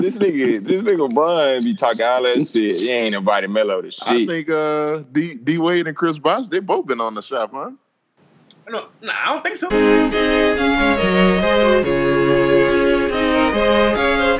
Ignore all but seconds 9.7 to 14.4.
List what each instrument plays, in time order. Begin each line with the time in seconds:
9.70 cello G#3, viola C4, violin D#4 G#4
10.10 cello C4, viola D#4, violin G#4 D#5
10.57 cello C#4, viola C#4, violin F5
10.78 cello G#3, violin C#5
10.97 cello F#3, viola A#4, violin D#5
11.41 cello G#3, viola G#4, violin C5
11.62 viola F#4
11.82 cello C#3, viola F4, violin G#4 C#5
12.68 cello C#4
13.09 cello C4, viola D#4, violin D#5
13.33 violin A#4
13.51 cello G#3, viola G#4, violin C5
13.95 cello C#4, violin C#5 F5
14.18 violin C5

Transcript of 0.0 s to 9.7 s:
This nigga, this nigga Brian be talking all that shit. He ain't invited Melo to shit. I think uh, D D Wade and Chris Bosh, they both been on the shop, huh? No, nah, I don't think so.